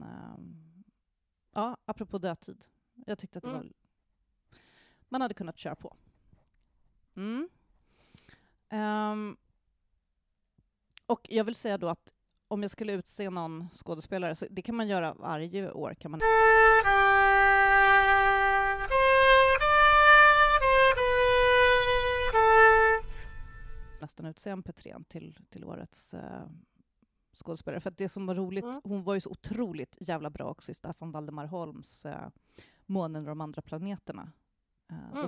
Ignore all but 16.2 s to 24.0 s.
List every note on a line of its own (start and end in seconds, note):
16.20 16.83 A4
16.83 18.88 G4
18.90 19.58 C5
19.60 20.60 D5
20.60 20.94 C5
20.96 22.32 B4
22.33 23.01 A4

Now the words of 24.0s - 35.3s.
nästan utse en Petrén till, till årets eh, skådespelare. För det som var roligt, Mm. hon var ju så otroligt jävla bra också i Staffan Valdemar Holms eh, Månen och de andra planeterna. Eh, Då Mm.